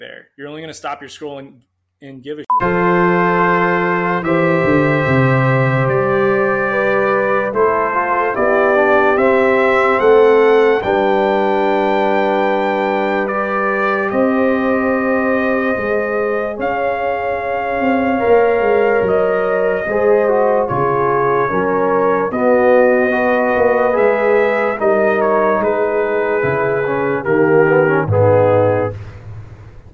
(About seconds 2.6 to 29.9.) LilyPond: <<
  \new Staff \with { instrumentName = "trumpet" } { \time 4/4 \tempo 4 = 73 c''2 e''2 | d''2 c''4 d''4 | e''4 fis''4 g''2~ | g''4 d''4 dis''2~ |
dis''4 f''2. | dis''2 cis''2 | dis''2 e''4 dis''8 cis''8 | b'2 ais'4 gis'4 | }
  \new Staff \with { instrumentName = "horn" } { \time 4/4 a'2 c''2~ | c''4 b'4 a'4 g'4~ | g'4 a'4 b'2~ | b'2 c''2~ |
c''4 cis''2.~ | cis''4 c''4 gis'4 ais'4 | fis'4 b'2 ais'4 | gis'2 g'4 dis'4 | }
  \new Staff \with { instrumentName = "trombone" } { \time 4/4 f'2 g'2~ | g'2 e'8 f'8 e'8 d'8 | c'2 d'2~ | d'4 g'2. |
gis'2. ais'4~ | ais'4 gis'8 fis'8 f'4 cis'4 | b4 fis'4 gis'4 dis'4~ | dis'4 e'8 cis'8 ais8 b16 cis'16 b4 | }
  \new Staff \with { instrumentName = "tuba" } { \time 4/4 f2 e8 d8 c4 | g2 a4 b4 | c'4 a4 g2~ | g2 c'2 |
gis4 cis'4. c'8 ais8 gis8 | fis4 gis4 cis4 fis4 | b4. ais8 gis4 g4 | gis4 cis4 dis4 gis,4 | }
>>